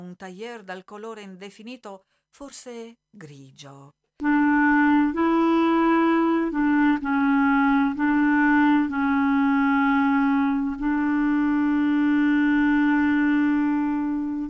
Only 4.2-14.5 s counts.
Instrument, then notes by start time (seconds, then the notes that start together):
clarinet
4.20 D4
5.13 E4
6.51 D4
7.01 C#4
7.95 D4
8.88 C#4
10.78 D4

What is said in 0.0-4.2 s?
un tailleur dal colore indefinito, forse grigio.